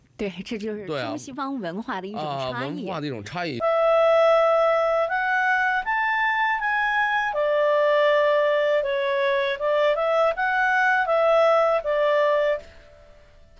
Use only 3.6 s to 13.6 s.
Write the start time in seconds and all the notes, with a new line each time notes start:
3.60 E5
5.08 F#5
5.84 A5
6.59 G#5
7.33 D5
8.83 C#5
9.59 D5
9.95 E5
10.36 F#5
11.06 E5
11.84 D5